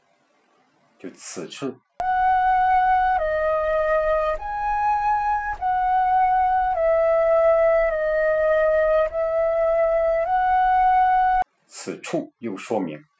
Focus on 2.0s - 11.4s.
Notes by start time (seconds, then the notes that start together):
2.00 F#5
3.18 D#5
4.39 G#5
5.58 F#5
6.74 E5
7.90 D#5
9.10 E5
10.25 F#5